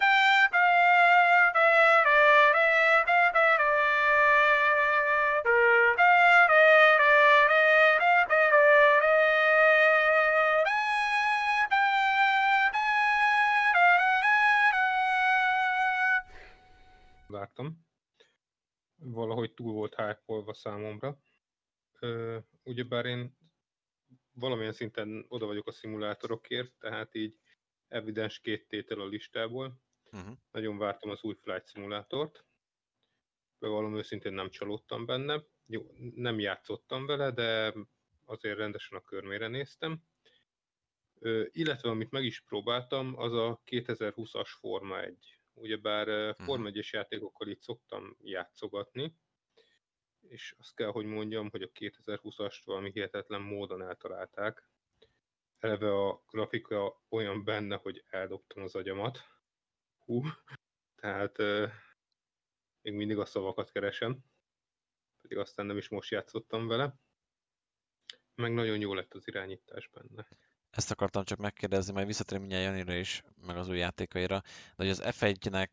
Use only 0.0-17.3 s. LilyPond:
\new Staff \with { instrumentName = "trumpet" } { \time 4/4 \tempo 4 = 118 g''4 f''2 e''4 | d''4 e''4 f''8 e''8 d''4~ | d''2~ d''8. ais'4 f''16~ | f''8. dis''4 d''4 dis''4 f''16~ |
f''16 dis''8 d''4 dis''2~ dis''16~ | dis''4 gis''2 g''4~ | g''4 gis''2 f''8 fis''8 | gis''4 fis''2. | }